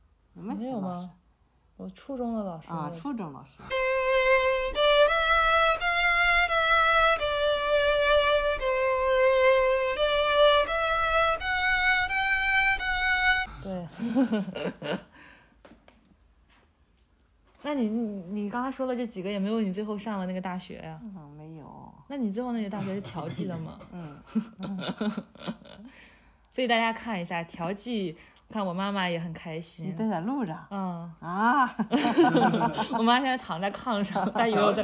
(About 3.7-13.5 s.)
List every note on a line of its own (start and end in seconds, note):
3.70 4.72 C5
4.75 5.07 D5
5.07 5.77 E5
5.80 6.48 F5
6.48 7.18 E5
7.19 8.58 D5
8.59 9.96 C5
9.96 10.66 D5
10.67 11.36 E5
11.40 12.08 F#5
12.08 12.78 G5
12.79 13.46 F#5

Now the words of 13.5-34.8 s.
对。那你你你刚才说了这几个，也没有你最后上了那个大学呀？嗯，没有，那你最后那个大学是调剂的吗？嗯，所以大家看一下调剂，看我妈妈也很开你心。在在路上嗯，啊？我妈现在躺在炕上，她以为我在。